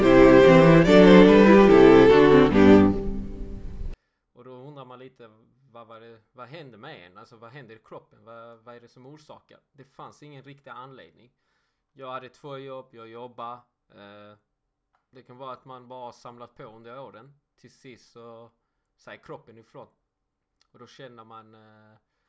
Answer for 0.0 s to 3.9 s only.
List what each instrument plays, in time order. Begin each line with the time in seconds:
0.00 cello C3, viola E4, violin G4 C5
0.45 cello E3, viola C4
0.64 viola E4
0.84 cello F#3, viola D4, violin A4 D5
1.04 violin C5
1.27 cello G3, violin B4
1.45 viola E4, violin G4
1.61 viola F4
1.67 cello C3, viola E4, violin A4
2.09 cello D3, viola D4, violin F#4
2.30 viola C4
2.50 cello G2, viola B3, violin D4 G4